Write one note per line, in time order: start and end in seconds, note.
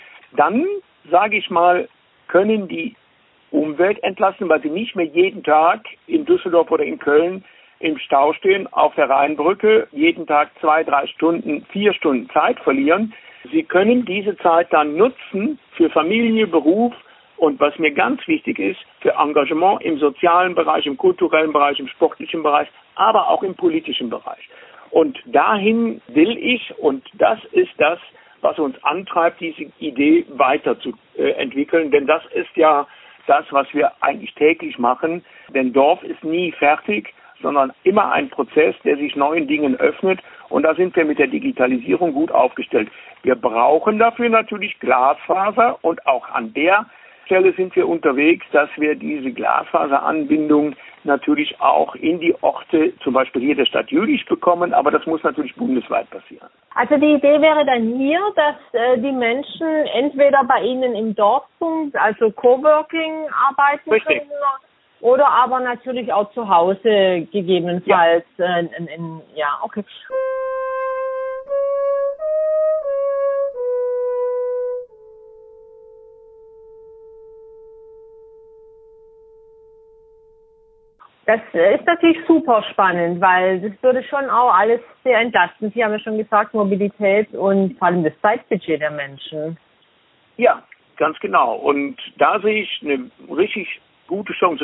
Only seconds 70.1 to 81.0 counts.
70.10 71.46 C5
71.46 72.15 C#5
72.18 72.82 D#5
72.82 73.50 C#5
73.53 74.89 B4
74.89 80.99 A4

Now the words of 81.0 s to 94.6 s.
Das ist natürlich super spannend, weil das würde schon auch alles sehr entlasten. Sie haben ja schon gesagt, Mobilität und vor allem das Zeitbudget der Menschen. Ja, ganz genau. Und da sehe ich eine richtig gute Chance.